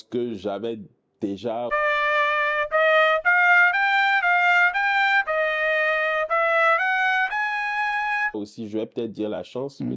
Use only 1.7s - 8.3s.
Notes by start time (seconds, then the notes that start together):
1.70 D5
2.71 D#5
3.24 F5
3.72 G5
4.22 F5
4.73 G5
5.26 D#5
6.29 E5
6.78 F#5
7.30 G#5